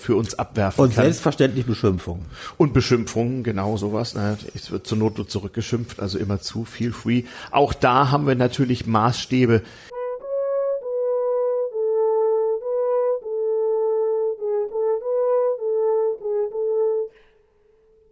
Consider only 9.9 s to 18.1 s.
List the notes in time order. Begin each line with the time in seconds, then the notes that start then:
9.90 B4
10.20 C#5
10.81 B4
11.71 A4
12.61 B4
13.21 A4
14.38 G#4
14.71 A4
15.01 B4
15.58 A4
16.20 G#4
16.51 A4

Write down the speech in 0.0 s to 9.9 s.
für uns abwerfen Und kann. selbstverständlich Beschimpfung. Und Beschimpfungen, genau sowas. Na, es wird zur Not nur zurückgeschimpft, also immer zu, feel free. Auch da haben wir natürlich Maßstäbe,